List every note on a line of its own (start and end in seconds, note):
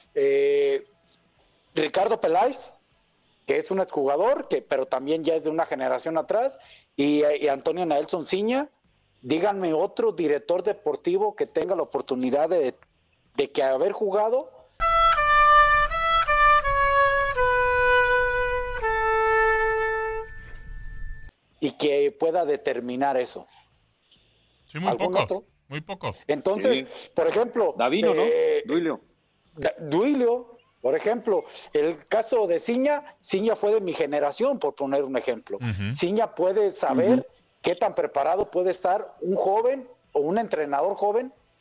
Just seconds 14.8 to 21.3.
14.80 15.16 E5
15.16 15.89 D5
15.89 16.26 E5
16.26 16.63 D5
16.63 17.35 C#5
17.35 18.81 B4
18.81 20.27 A4